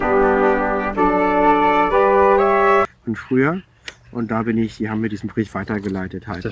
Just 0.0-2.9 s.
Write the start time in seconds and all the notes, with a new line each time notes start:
0.00 G3 B3 D4 G4
0.95 F#3 D4 A4 D5
1.89 G3 G4 B4
2.37 C#5 E5